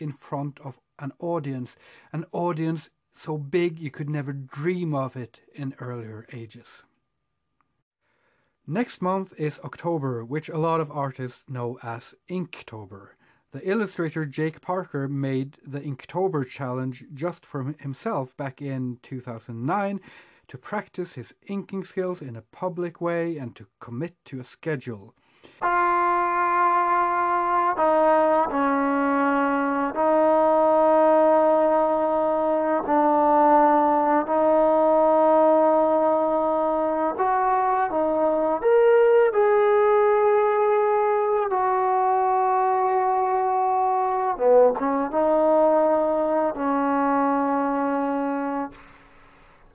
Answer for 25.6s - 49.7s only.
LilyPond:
\new Staff \with { instrumentName = "trombone" } { \time 4/4 \tempo 4 = 83 f'2. dis'4 | cis'2 dis'2~ | dis'2 d'2 | dis'1 |
fis'4 dis'4 ais'4 gis'4~ | gis'2 fis'2~ | fis'2 b8 cis'8 dis'4~ | dis'4 cis'2. | }